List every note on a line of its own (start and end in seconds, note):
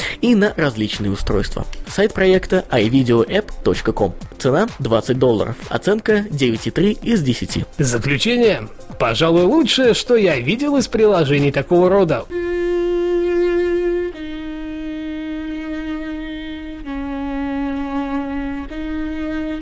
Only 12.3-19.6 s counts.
12.30 14.12 F4
14.13 16.84 D#4
16.84 18.66 C#4
18.70 19.61 D#4